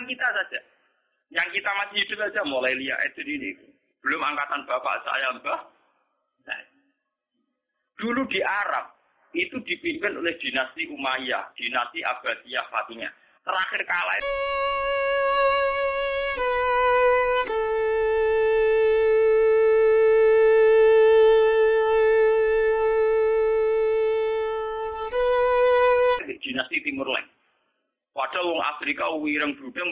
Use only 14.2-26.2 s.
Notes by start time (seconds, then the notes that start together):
14.20 C#5
16.37 B4
17.47 A4
25.11 B4